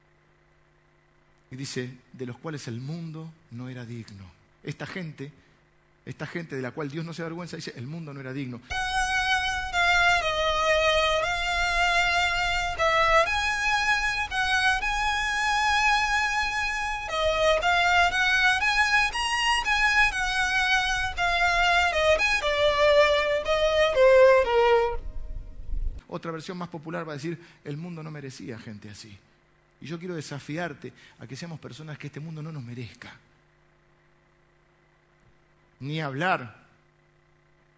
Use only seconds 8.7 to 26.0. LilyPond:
\new Staff \with { instrumentName = "violin" } { \time 4/4 \tempo 4 = 118 fis''2 f''4 dis''4~ | dis''4 f''2. | e''4 gis''2 fis''4 | gis''1~ |
gis''8 dis''4 f''4 fis''4 gis''8~ | gis''8 ais''4 gis''4 fis''4.~ | fis''8 f''4. dis''8 gis''8 d''4~ | d''4 dis''4 c''4 ais'4 | }